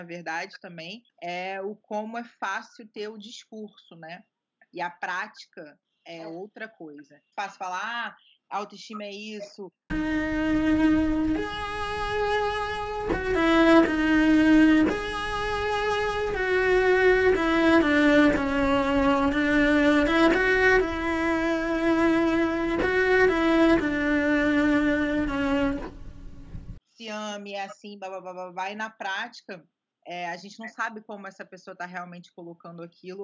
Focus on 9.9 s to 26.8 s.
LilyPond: \new Staff \with { instrumentName = "cello" } { \time 4/4 \tempo 4 = 121 dis'2. gis'4~ | gis'2~ gis'8 fis'8 e'4 | dis'2 gis'2~ | gis'4 fis'2 e'4 |
d'4 cis'2 d'4~ | d'8 e'8 fis'4 e'2~ | e'2 fis'4 e'4 | d'2. cis'4 | }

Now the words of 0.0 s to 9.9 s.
verdade, também, é o como é fácil ter o discurso, né? E a prática é, é. outra coisa. Fácil falar, ah, autoestima é isso,